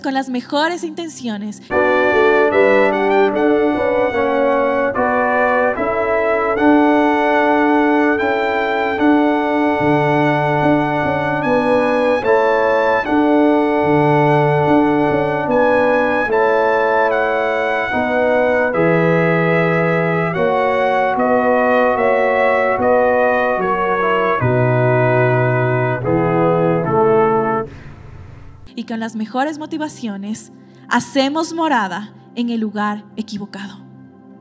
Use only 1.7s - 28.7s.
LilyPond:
<<
  \new Staff \with { instrumentName = "trumpet" } { \time 4/4 \tempo 4 = 74 d''4 e''8 fis''16 g''16 fis''2 | d''4 e''4 fis''2 | g''4 fis''2. | gis''4 a''4 fis''2~ |
fis''4 gis''4 a''4 fis''4~ | fis''4 e''2 fis''4 | dis''4 e''4 dis''4 cis''4 | b'2 gis'4 a'4 | }
  \new Staff \with { instrumentName = "horn" } { \time 4/4 fis'4 b'8 g'8 a'8 b'8 cis''4 | b'4 a'2.~ | a'1 | b'4 cis''4 a'2~ |
a'4 b'4 cis''2 | b'2. cis''4 | b'4 cis''4 b'4 ais'4 | fis'2 e'2 | }
  \new Staff \with { instrumentName = "trombone" } { \time 4/4 d'2. cis'4 | fis'4 e'4 d'2 | e'4 d'2.~ | d'4 e'4 d'2~ |
d'2 e'2 | dis'4 gis'2 fis'4~ | fis'2.~ fis'8 e'8 | dis'2 b4 a4 | }
  \new Staff \with { instrumentName = "tuba" } { \time 4/4 b8 a8 g4 d'8 cis'8 ais4 | b4 cis'4 d'2 | cis'4 d'4 d4 d'8 cis'8 | b4 a4 d'4 d4 |
d'8 cis'8 b4 a2 | b4 e2 ais4 | b4 ais4 b4 fis4 | b,2 e4 cis4 | }
>>